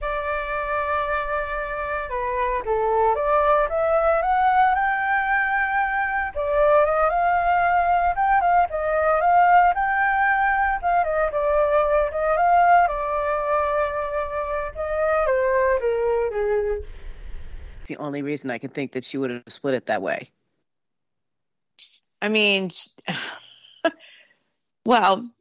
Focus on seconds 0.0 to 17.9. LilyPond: \new Staff \with { instrumentName = "flute" } { \time 4/4 \tempo 4 = 114 d''1 | b'4 a'4 d''4 e''4 | fis''4 g''2. | d''4 dis''8 f''2 g''8 |
f''8 dis''4 f''4 g''4.~ | g''8 f''8 dis''8 d''4. dis''8 f''8~ | f''8 d''2.~ d''8 | dis''4 c''4 ais'4 gis'4 | }